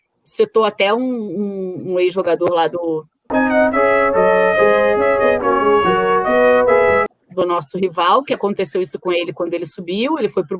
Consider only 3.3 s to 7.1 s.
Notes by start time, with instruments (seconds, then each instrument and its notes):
3.30 tuba C4, trombone D#4, horn D#5, trumpet G#5
3.49 trumpet F#5
3.72 tuba C#4, trombone G#4, horn C#5, trumpet E5
4.13 tuba F#3, trombone A4, trumpet D#5
4.55 tuba G#3, trombone G#4, horn C5
4.96 tuba C#4, horn C#5, trumpet E5
5.19 tuba B3, trumpet D#5
5.40 tuba A#3, trombone C#4, horn F#4, trumpet C#5
5.60 tuba G#3, horn G#4
5.84 tuba F#3, trombone F#4, horn A#4
6.23 tuba B3, horn B4, trumpet D#5
6.65 tuba A#3, trombone G#4, trumpet E5
6.88 tuba G#3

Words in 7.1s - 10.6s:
do nosso rival, que aconteceu isso com ele quando ele subiu, ele foi para o